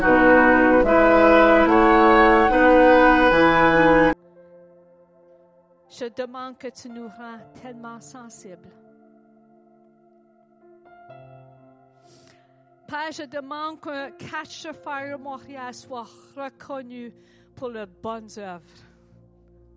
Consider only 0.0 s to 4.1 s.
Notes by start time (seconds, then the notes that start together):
0.00 B2 D#4 F#4 B4
0.83 G#3 E4 B4 E5
1.65 A3 C#5 F#5
2.48 B3 D#4 B4
3.30 E3 E4 G#5
3.73 D#4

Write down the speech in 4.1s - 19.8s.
je demande que tu nous rends tellement sensibles. Père, je demande que Catch the Fire Montréal soit reconnu pour les bonnes œuvres.